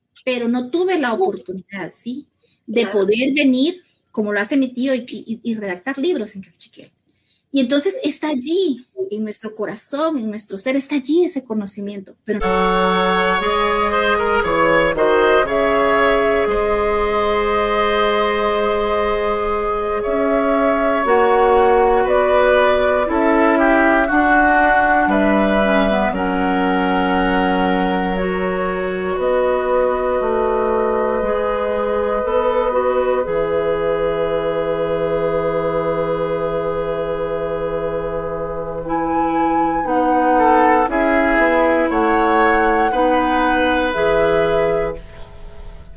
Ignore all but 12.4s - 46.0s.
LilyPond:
<<
  \new Staff \with { instrumentName = "flute" } { \time 4/4 \tempo 4 = 59 fis''4 dis''4 cis''8 dis''8 e''4 | dis''2.~ dis''8 e''8~ | e''8 fis''4 d''4 e''4 fis''8~ | fis''8 e''4 fis''2 cis''8~ |
cis''8 dis''2.~ dis''8~ | dis''8 e''2.~ e''8~ | e''2 gis''4 fis''4 | e''4 fis''2 e''4 | }
  \new Staff \with { instrumentName = "oboe" } { \time 4/4 cis''4. c''16 ais'16 cis''8 c''8 cis''4 | c''2.~ c''8 cis''8~ | cis''4. b'4 a'8 g'8 fis'8~ | fis'8 b'4 ais'2~ ais'8~ |
ais'8 b'2.~ b'8~ | b'1~ | b'2.~ b'8 a'8 | gis'4 cis''4 b'2 | }
  \new Staff \with { instrumentName = "clarinet" } { \time 4/4 a'4 gis'4. fis'8 gis'4~ | gis'1~ | gis'8 fis'2 e'4 d'8~ | d'4 cis'16 b16 cis'2 fis'8~ |
fis'2~ fis'8 gis'4 a'8 | fis'8 gis'2.~ gis'8~ | gis'2 e'4 dis'4 | e'2 dis'4 gis'4 | }
  \new Staff \with { instrumentName = "bassoon" } { \time 4/4 fis4 gis4 e8 dis8 cis4 | gis2.~ gis8 cis'8~ | cis'8 ais4 b4 cis'4 d'8~ | d'8 g4 fis2~ fis8~ |
fis8 b4 a4 gis4 b8~ | b8 e2.~ e8~ | e2. b4 | cis'8 b8 a4 b4 e4 | }
>>